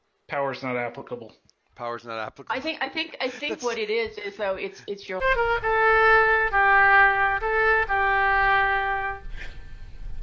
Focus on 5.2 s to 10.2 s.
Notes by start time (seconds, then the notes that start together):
5.20 C5
5.35 A#4
5.63 A4
6.51 G4
7.41 A4
7.88 G4